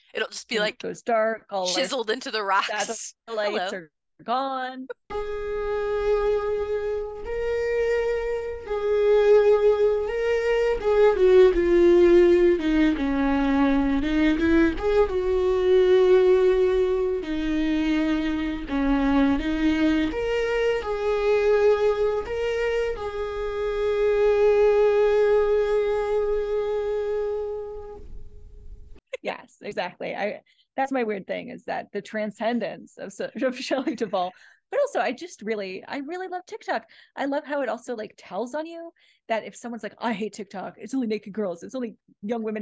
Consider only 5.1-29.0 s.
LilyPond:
\new Staff \with { instrumentName = "viola" } { \time 4/4 \tempo 4 = 84 gis'2. ais'4~ | ais'4 gis'2 ais'4 | gis'8 fis'8 f'4. dis'8 cis'4~ | cis'8 dis'8 e'8 gis'8 fis'2~ |
fis'4 dis'2 cis'4 | dis'4 ais'4 gis'2 | ais'4 gis'2.~ | gis'1 | }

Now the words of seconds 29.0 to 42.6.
yes, exactly. I that's my weird thing is that the transcendence of, of Shelley Duvall. But also, I just really, I really love TikTok. I love how it also like tells on you that if someone's like, I hate TikTok, it's only naked girls, it's only young women